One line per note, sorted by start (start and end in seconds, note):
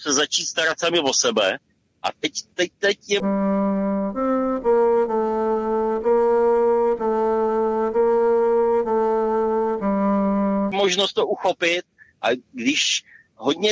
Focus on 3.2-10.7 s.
3.20 4.13 G3
4.13 4.60 C4
4.63 5.07 A#3
5.07 6.00 A3
6.03 6.96 A#3
6.98 7.92 A3
7.92 8.84 A#3
8.84 9.78 A3
9.80 10.72 G3